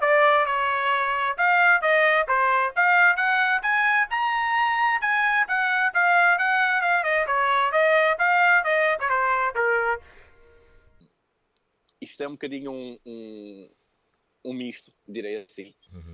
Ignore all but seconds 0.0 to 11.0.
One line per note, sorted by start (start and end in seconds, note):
0.00 0.45 D5
0.46 1.37 C#5
1.37 1.81 F5
1.81 2.26 D#5
2.28 2.73 C5
2.75 3.16 F5
3.16 3.61 F#5
3.62 4.07 G#5
4.10 5.01 A#5
5.01 5.46 G#5
5.47 5.93 F#5
5.94 6.38 F5
6.38 6.81 F#5
6.81 7.03 F5
7.03 7.26 D#5
7.26 7.71 C#5
7.71 8.17 D#5
8.18 8.63 F5
8.63 8.98 D#5
8.99 9.09 C#5
9.09 9.54 C5
9.55 10.00 A#4